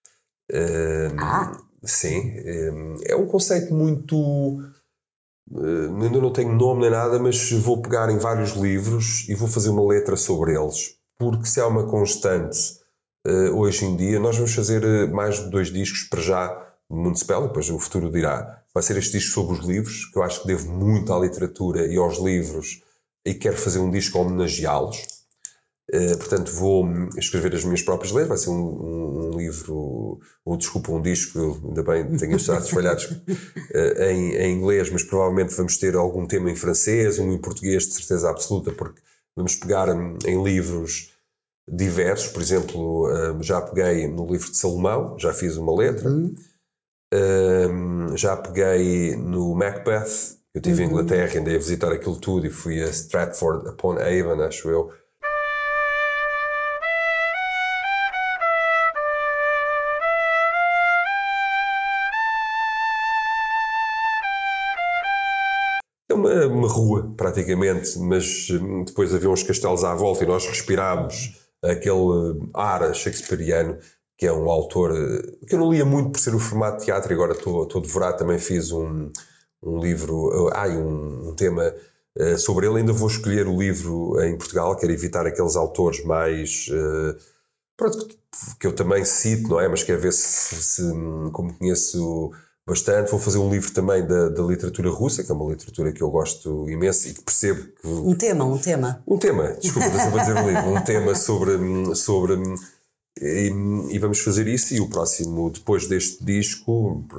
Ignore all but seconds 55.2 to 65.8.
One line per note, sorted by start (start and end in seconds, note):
55.22 56.81 D5
56.81 57.34 E5
57.34 57.83 F#5
57.83 58.10 G5
58.12 58.39 F#5
58.40 58.93 E5
58.94 60.00 D5
60.00 60.52 E5
60.52 61.05 F5
61.05 62.11 G5
62.11 64.22 A5
64.22 64.75 G5
64.76 65.03 F5
65.03 65.80 G5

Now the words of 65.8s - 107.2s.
É uma, uma rua, praticamente, mas hum, depois havia uns castelos à volta e nós respirámos aquele ar shakespeariano, que é um autor que eu não lia muito por ser o formato de teatro e agora estou, estou a devorar, também fiz um, um livro, ai, um, um tema sobre ele ainda vou escolher o livro em Portugal, quero evitar aqueles autores mais. Uh, pronto, que eu também cito, não é? Mas quero ver se, se, como conheço bastante, vou fazer um livro também da, da, literatura russa, que é uma literatura que eu gosto imenso e que percebo que. Um tema, um tema. Um tema, desculpa, estou a dizer um livro, um tema sobre. sobre e, e, vamos fazer isso. E o próximo, depois deste disco,